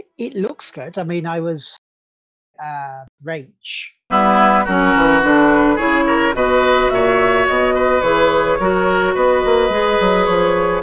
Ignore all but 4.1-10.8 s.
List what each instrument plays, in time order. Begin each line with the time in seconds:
4.10 bassoon G3, clarinet B3, oboe E4, flute B4
4.64 bassoon F#3, clarinet C#4, oboe F#4, flute A#4
4.95 bassoon E3
5.22 bassoon D3, clarinet D4, flute B4
5.75 bassoon C#3, clarinet E4, oboe G#4, flute C#5
6.06 oboe A#4
6.33 bassoon B2, clarinet F#4, oboe B4, flute D#5
6.90 bassoon A#2, oboe C#5, flute E5
7.47 bassoon B2, flute D#5
7.74 oboe B4
8.01 bassoon E3, clarinet G#4, flute C#5
8.59 bassoon F#3, clarinet F#4, oboe A#4
9.14 bassoon B3, oboe B4, flute D#5
9.45 bassoon A#3
9.69 bassoon G#3, clarinet G#4
10.00 bassoon F#3
10.25 bassoon F3, flute C#5